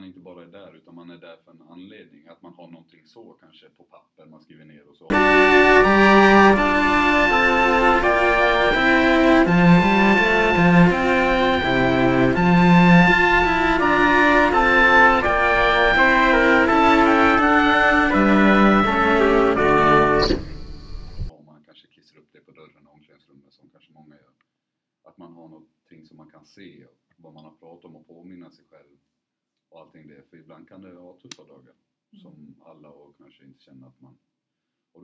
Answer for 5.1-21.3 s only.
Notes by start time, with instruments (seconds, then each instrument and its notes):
5.10 cello D4 F#4, trumpet D5, oboe A5
5.83 cello G3 G4, oboe A#5
6.53 cello D4 F4, oboe A5
7.28 cello C4, trumpet A4
8.02 cello A#3, trumpet D5, oboe G5
8.74 cello C4 E4, trumpet C5
9.45 cello F3 F4, oboe A5
9.82 cello G3
10.18 cello A3
10.56 cello F3
10.89 cello C4, oboe G5
11.62 cello C3 E4
12.33 cello F3 F4, oboe A5
13.08 cello F4
13.44 cello E4
13.79 cello D4, trumpet D5, oboe A#5
14.51 cello C4, trumpet A4, oboe A5
15.21 cello A#3, trumpet D5, oboe G5
15.94 cello C4 E4, trumpet C5
16.32 trumpet A#4
16.67 cello C#4, trumpet A4, oboe A5
17.05 oboe G5
17.38 cello D4, oboe F#5
18.09 cello G3, trumpet B4, oboe E5
18.84 cello A3 C#4, trumpet A4
19.20 trumpet G4
19.55 cello D3 A3, trumpet F#4, oboe D5